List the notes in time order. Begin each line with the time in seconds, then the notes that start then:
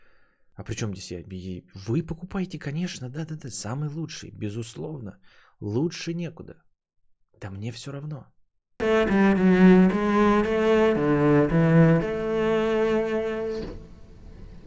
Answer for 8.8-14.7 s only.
8.80 A3
9.09 G3
9.36 F#3
9.92 G#3
10.44 A3
10.95 D3
11.50 E3
12.00 A3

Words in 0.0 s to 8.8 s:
А при чем здесь я? Вы покупаете, конечно, да-да-да, самый лучший, безусловно. Лучше некуда. Да мне все равно.